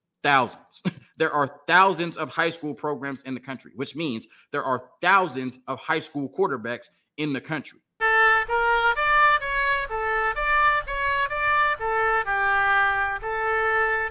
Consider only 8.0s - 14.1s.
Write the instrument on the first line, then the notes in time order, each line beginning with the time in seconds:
oboe
8.00 A4
8.48 A#4
8.95 D5
9.40 C#5
9.89 A4
10.35 D5
10.86 C#5
11.29 D5
11.79 A4
12.25 G4
13.22 A4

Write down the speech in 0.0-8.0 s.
Thousands. there are thousands of high school programs in the country, which means there are thousands of high school quarterbacks in the country.